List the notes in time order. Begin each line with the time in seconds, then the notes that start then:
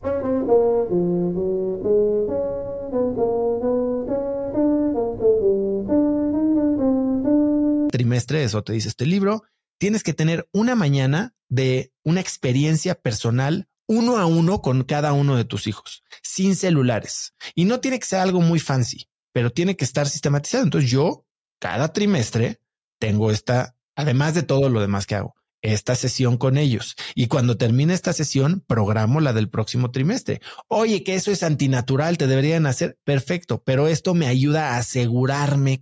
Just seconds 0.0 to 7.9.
0.03 C#4
0.22 C4
0.47 A#3
0.89 F3
1.34 F#3
1.83 G#3
2.27 C#4
2.91 B3
3.17 A#3
3.60 B3
4.07 C#4
4.53 D4
4.94 A#3
5.19 A3
5.40 G3
5.88 D4
6.32 D#4
6.55 D4
6.78 C4
7.24 D4